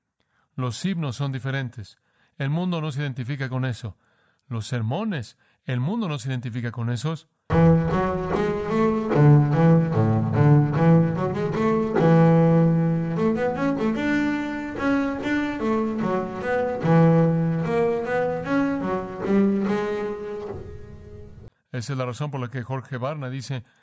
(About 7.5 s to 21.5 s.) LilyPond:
\new Staff \with { instrumentName = "double bass" } { \time 4/4 \tempo 4 = 148 e4 fis4 gis4 a4 | d4 e4 a,4 d4 | e4 fis8 gis8 a4 e4~ | e2 a8 b8 cis'8 a8 |
d'2 cis'4 d'4 | a4 fis4 b4 e4~ | e4 ais4 b4 cis'4 | fis4 g4 gis2 | }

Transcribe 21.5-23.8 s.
Esa es la razón por la que Jorge Barna dice,